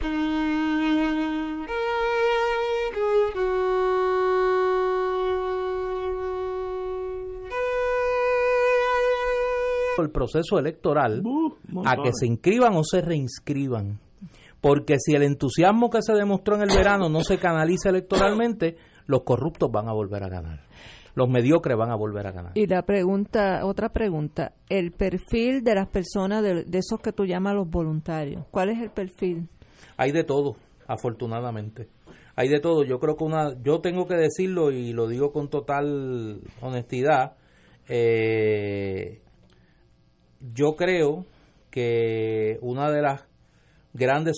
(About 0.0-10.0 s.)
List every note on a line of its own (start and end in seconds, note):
0.01 1.67 D#4
1.67 2.92 A#4
2.94 3.34 G#4
3.34 7.50 F#4
7.50 9.98 B4